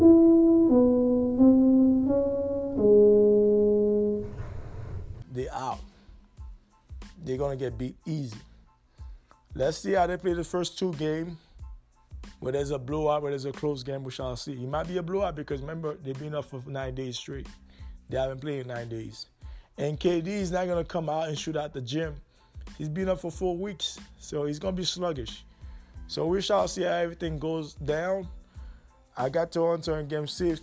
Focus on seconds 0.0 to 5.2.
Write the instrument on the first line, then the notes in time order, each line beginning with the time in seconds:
tuba
0.00 E4
0.69 B3
1.38 C4
2.06 C#4
2.77 G#3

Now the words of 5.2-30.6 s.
They're out. They're gonna get beat easy. Let's see how they play the first two games. Where there's a blowout, where there's a close game, we shall see. It might be a blowout because remember they've been up for nine days straight. They haven't played in nine days. And KD is not gonna come out and shoot out the gym He's been up for four weeks, so he's gonna be sluggish. So we shall see how everything goes down. I got Toronto in game six.